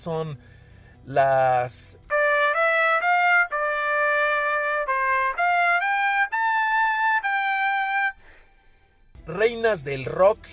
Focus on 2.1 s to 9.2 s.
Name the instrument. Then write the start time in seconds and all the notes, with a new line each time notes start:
trumpet
2.10 D5
2.54 E5
3.00 F5
3.51 D5
4.87 C5
5.37 F5
5.80 G5
6.31 A5
7.22 G5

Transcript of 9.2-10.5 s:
reinas del rock